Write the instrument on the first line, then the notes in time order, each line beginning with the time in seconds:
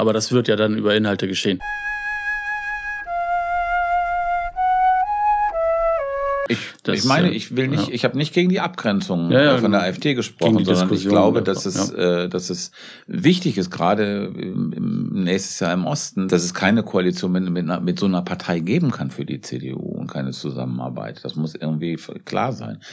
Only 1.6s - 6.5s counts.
flute
1.60 G#5
3.05 F5
4.53 F#5
5.02 G#5
5.51 E5
5.98 C#5